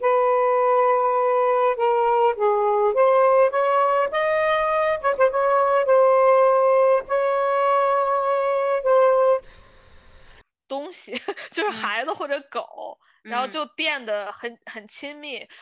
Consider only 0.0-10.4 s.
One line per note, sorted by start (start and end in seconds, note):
0.00 1.76 B4
1.76 2.34 A#4
2.36 2.93 G#4
2.93 3.50 C5
3.50 4.09 C#5
4.11 4.99 D#5
5.00 5.15 C#5
5.17 5.30 C5
5.30 5.85 C#5
5.85 7.02 C5
7.07 8.82 C#5
8.82 9.41 C5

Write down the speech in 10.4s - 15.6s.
东西，就是嗯。孩子或者狗，然后嗯。就变得很很亲密，